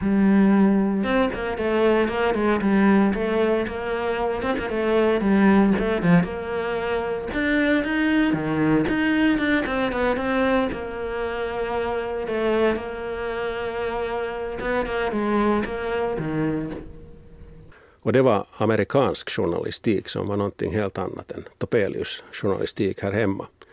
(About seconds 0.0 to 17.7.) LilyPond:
\new Staff \with { instrumentName = "cello" } { \time 4/4 \tempo 4 = 115 g2 c'8 ais8 a4 | ais8 gis8 g4 a4 ais4~ | ais8 c'16 ais16 a4 g4 a8 f8 | ais2 d'4 dis'4 |
dis4 dis'4 d'8 c'8 b8 c'8~ | c'8 ais2. a8~ | a8 ais2.~ ais8 | b8 ais8 gis4 ais4 dis4 | }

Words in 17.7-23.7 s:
och det var amerikansk journalistik som var någonting helt annat än Topelius journalistik här hemma.